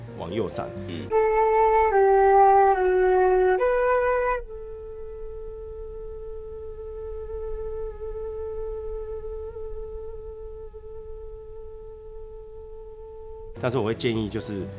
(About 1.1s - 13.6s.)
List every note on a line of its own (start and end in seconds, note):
1.10 1.91 A4
1.91 2.74 G4
2.74 3.57 F#4
3.58 4.40 B4
4.40 13.56 A4